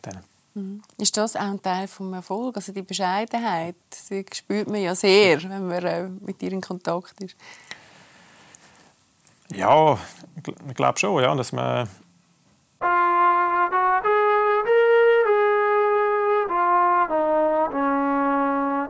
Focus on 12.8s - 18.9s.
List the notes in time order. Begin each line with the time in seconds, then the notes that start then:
12.82 F4
13.71 F#4
14.03 G#4
14.65 A#4
15.25 G#4
16.48 F4
17.09 D#4
17.71 C#4